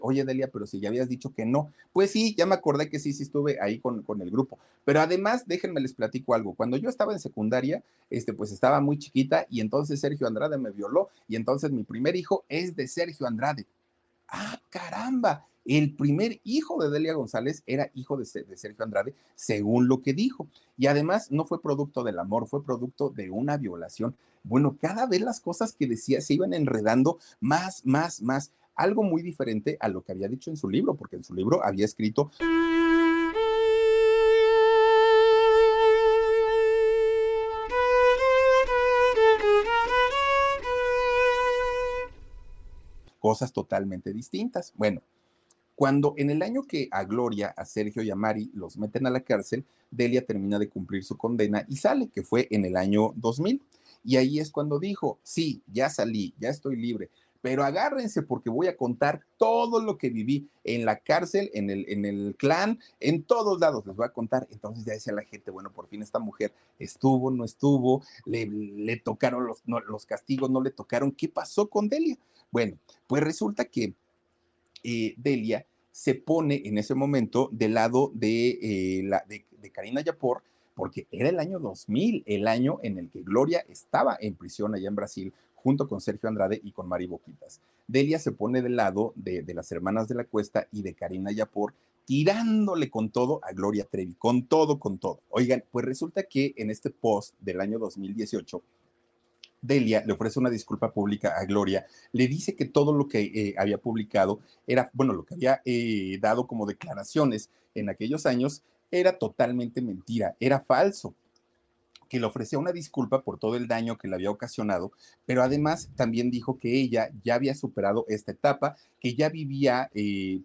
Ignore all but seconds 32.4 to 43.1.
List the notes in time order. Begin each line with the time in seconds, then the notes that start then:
32.40 E4
33.33 A4
37.70 B4
38.17 C5
38.67 B4
39.15 A4
39.41 G#4
39.65 A#4
39.87 B4
40.10 C#5
40.63 B4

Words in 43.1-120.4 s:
cosas totalmente distintas. Bueno, cuando en el año que a Gloria, a Sergio y a Mari los meten a la cárcel, Delia termina de cumplir su condena y sale, que fue en el año 2000. Y ahí es cuando dijo, sí, ya salí, ya estoy libre, pero agárrense porque voy a contar todo lo que viví en la cárcel, en el, en el clan, en todos lados les voy a contar. Entonces ya decía la gente, bueno, por fin esta mujer estuvo, no estuvo, le, le tocaron los, los castigos, no le tocaron. ¿Qué pasó con Delia? Bueno, pues resulta que eh, Delia se pone en ese momento del lado de, eh, la, de, de Karina Yapor, porque era el año 2000, el año en el que Gloria estaba en prisión allá en Brasil junto con Sergio Andrade y con Mari Boquitas. Delia se pone del lado de, las hermanas de la cuesta y de Karina Yapor, tirándole con todo a Gloria Trevi, con todo, con todo. Oigan, pues resulta que en este post del año 2018, Delia le ofrece una disculpa pública a Gloria, le dice que todo lo que eh, había publicado era, bueno, lo que había eh, dado como declaraciones en aquellos años era totalmente mentira, era falso que le ofrecía una disculpa por todo el daño que le había ocasionado, pero además también dijo que ella ya había superado esta etapa, que ya vivía, eh,